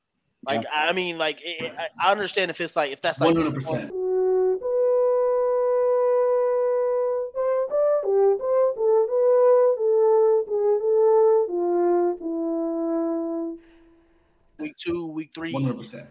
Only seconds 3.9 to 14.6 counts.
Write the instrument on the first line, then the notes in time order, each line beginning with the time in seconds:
horn
3.90 F#4
4.61 B4
7.34 C5
7.70 D5
8.03 G4
8.39 C5
8.76 A4
9.08 B4
9.76 A4
10.47 G#4
10.79 A4
11.48 F4
12.20 E4